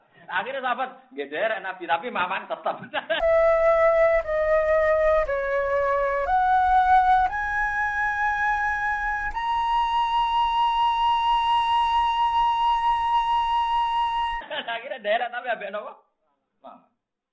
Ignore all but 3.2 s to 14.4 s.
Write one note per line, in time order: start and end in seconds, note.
3.20 4.22 E5
4.24 5.25 D#5
5.26 6.26 C#5
6.26 7.28 F#5
7.28 9.32 G#5
9.33 14.41 A#5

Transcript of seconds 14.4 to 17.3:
Akhirnya derek Nabi ambek napa? Maman.